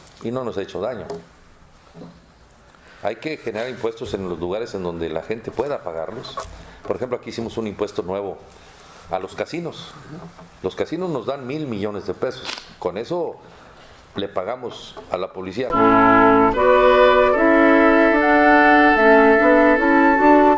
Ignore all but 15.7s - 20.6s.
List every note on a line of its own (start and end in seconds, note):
15.70 16.53 A2
15.70 16.52 C#4
15.70 16.51 E4
15.70 16.55 A4
16.53 17.34 B3
16.53 17.35 F#4
16.53 17.32 B4
16.53 17.36 D5
17.32 18.11 C#4
17.32 18.16 E4
17.32 20.56 A4
17.32 18.17 E5
18.11 18.92 D4
18.11 18.97 D4
18.19 18.96 F#5
18.96 19.36 A3
18.96 19.37 C#4
18.96 19.77 E5
19.37 19.77 B3
19.37 19.77 D4
19.77 20.18 C#4
19.77 20.14 E4
19.77 20.57 A5
20.14 20.57 D4
20.14 20.55 F#4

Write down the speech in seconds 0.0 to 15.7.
y no nos ha hecho daño. Hay que generar impuestos en los lugares en donde la gente pueda pagarlos. Por ejemplo, aquí hicimos un impuesto nuevo a los casinos. Los casinos nos dan mil millones de pesos. Con eso le pagamos a la policía.